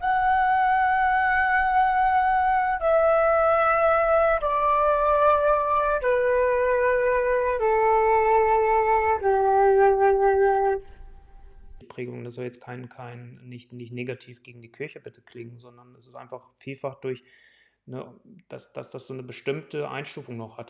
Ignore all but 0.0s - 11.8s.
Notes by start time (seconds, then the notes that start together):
0.00 F#5
2.80 E5
4.41 D5
6.01 B4
7.59 A4
9.21 G4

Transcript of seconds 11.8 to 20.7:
Prägung, das soll jetzt kein, kein nicht, nicht negativ gegen die Kirche bitte klingen, sondern es ist einfach vielfach durch, ne, dass, dass das so eine bestimmte Einstufung noch hat.